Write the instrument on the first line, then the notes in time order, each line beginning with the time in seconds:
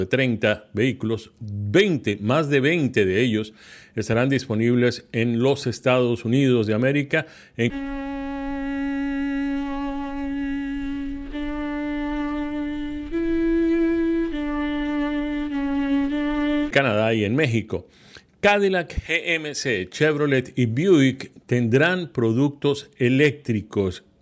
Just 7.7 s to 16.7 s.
viola
7.70 C#4
11.32 D4
13.11 E4
14.32 D4
15.50 C#4
16.10 D4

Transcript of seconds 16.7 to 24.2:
Canadá y en México. Cadillac, GMC, Chevrolet y Buick tendrán productos eléctricos.